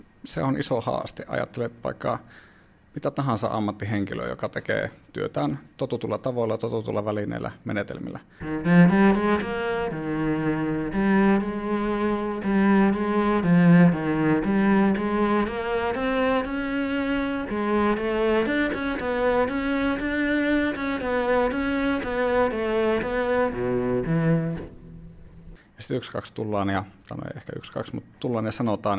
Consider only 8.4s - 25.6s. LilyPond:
\new Staff \with { instrumentName = "cello" } { \time 4/4 \tempo 4 = 119 dis8 f8 g8 gis8 ais4 dis4~ | dis4 g4 gis2 | g4 gis4 f4 dis4 | g4 gis4 ais4 c'4 |
cis'2 gis4 a4 | d'8 cis'8 b4 cis'4 d'4~ | d'8 cis'8 b4 cis'4 b4 | a4 b4 b,4 e4 | }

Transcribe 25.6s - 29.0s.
Ja sitten yksi, kaksi tullaan, ja, tai no ehkä yksi, kaksi, mutta tullaan ja sanotaan,